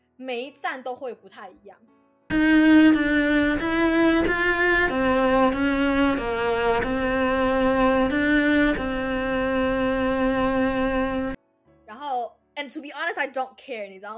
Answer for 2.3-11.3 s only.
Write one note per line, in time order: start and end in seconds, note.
2.30 2.94 D#4
2.94 3.58 D4
3.59 4.24 E4
4.27 4.89 F4
4.89 5.53 C4
5.53 6.17 C#4
6.17 6.82 A#3
6.83 8.10 C4
8.10 8.75 D4
8.77 11.35 C4